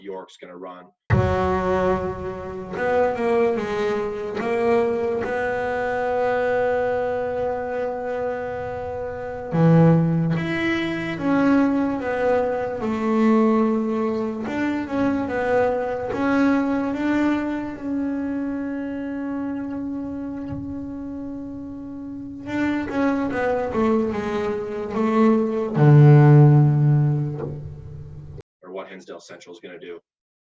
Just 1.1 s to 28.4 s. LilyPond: \new Staff \with { instrumentName = "double bass" } { \time 4/4 \tempo 4 = 73 fis2 b8 ais8 gis4 | ais4 b2.~ | b2~ b16 e4 e'8.~ | e'16 cis'4 b4 a4.~ a16~ |
a16 d'8 cis'8 b4 cis'4 d'8.~ | d'16 cis'2.~ cis'8.~ | cis'2 d'8 cis'8 b8 a8 | gis4 a4 d2 | }